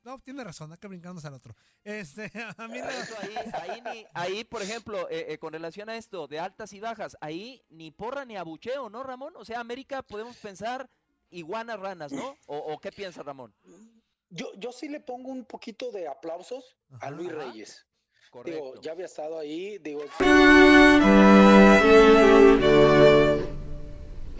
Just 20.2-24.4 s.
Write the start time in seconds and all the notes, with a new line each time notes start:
20.20 D4 F#4 F#5
20.99 G3 B4 E5
21.79 A3 C#4 A4
22.20 G4
22.59 D3 A3 F#4 D5